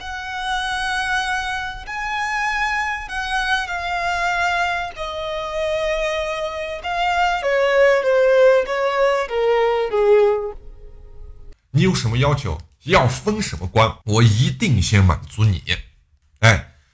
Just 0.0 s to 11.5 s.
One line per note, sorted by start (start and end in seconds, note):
0.00 1.86 F#5
1.86 3.08 G#5
3.08 3.67 F#5
3.67 4.91 F5
4.96 6.81 D#5
6.83 7.42 F5
7.42 8.03 C#5
8.03 8.65 C5
8.66 9.28 C#5
9.28 9.90 A#4
9.90 10.52 G#4